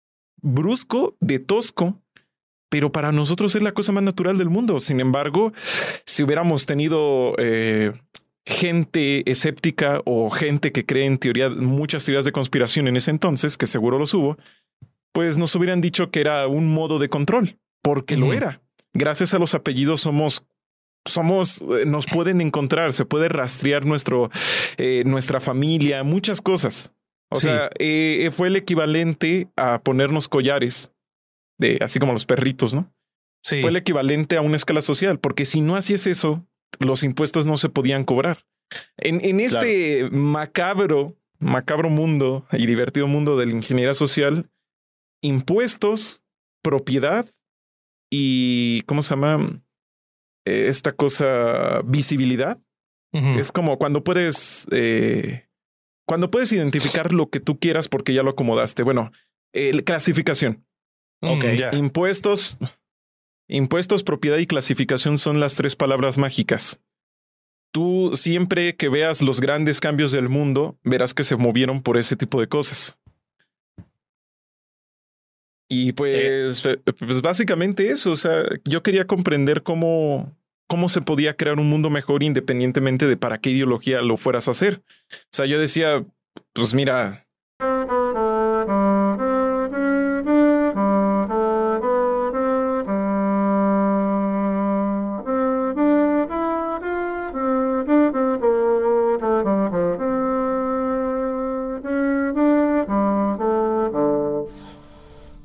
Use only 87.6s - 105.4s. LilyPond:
\new Staff \with { instrumentName = "bassoon" } { \time 4/4 \tempo 4 = 114 c'8 b8 a4 g4 c'4 | cis'4 d'4 g4 a4 | b4 c'4 g2~ | g2~ g8 c'4 d'8~ |
d'8 e'4 f'4 c'4 d'8 | c'8 ais4. a8 g8 f8 c'8~ | c'2. cis'4 | d'4 g4 a4 d4 | }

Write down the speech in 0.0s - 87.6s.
brusco, de tosco, pero para nosotros es la cosa más natural del mundo. Sin embargo, si hubiéramos tenido eh, gente escéptica o gente que cree en teoría, muchas teorías de conspiración en ese entonces, que seguro los hubo, pues nos hubieran dicho que era un modo de control, porque lo era. Gracias a los apellidos somos somos, eh, nos pueden encontrar, se puede rastrear nuestro, eh, nuestra familia, muchas cosas. O Sí. sea, eh, fue el equivalente a ponernos collares de así como los perritos, ¿no? Sí. Fue el equivalente a una escala social, porque si no hacías eso, los impuestos no se podían cobrar. En, en este macabro, macabro mundo y divertido mundo de la ingeniería social, impuestos, propiedad y ¿cómo se llama? Eh, esta cosa, visibilidad. Es como cuando puedes, eh, cuando puedes identificar lo que tú quieras porque ya lo acomodaste. Bueno, el clasificación. Ok, Mm, ya. Impuestos, impuestos, propiedad y clasificación son las tres palabras mágicas. Tú siempre que veas los grandes cambios del mundo, verás que se movieron por ese tipo de cosas. Y pues, eh, pues básicamente eso, o sea, yo quería comprender cómo, cómo se podía crear un mundo mejor independientemente de para qué ideología lo fueras a hacer. O sea, yo decía, pues mira,